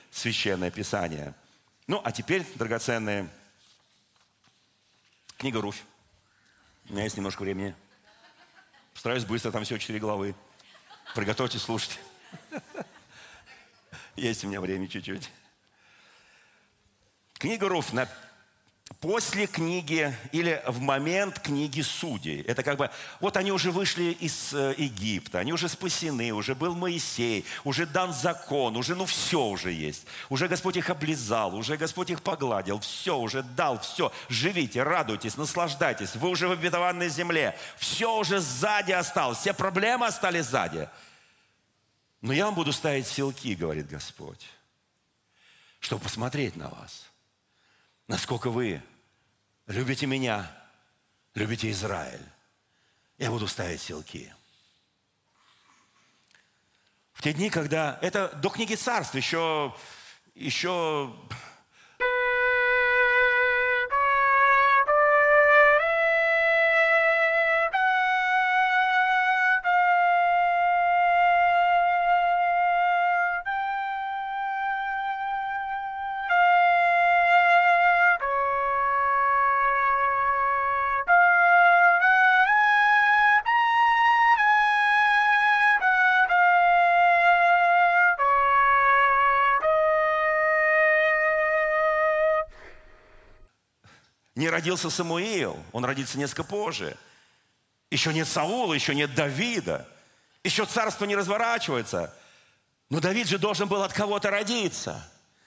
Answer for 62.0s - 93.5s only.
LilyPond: \new Staff \with { instrumentName = "trumpet" } { \time 4/4 \tempo 4 = 63 b'2 cis''4 d''4 | e''2 fis''2 | f''1 | g''2. f''4~ |
f''4 cis''2. | f''4 fis''8 gis''4 ais''4 gis''8~ | gis''4 fis''8 f''2 cis''8~ | cis''4 dis''2. | }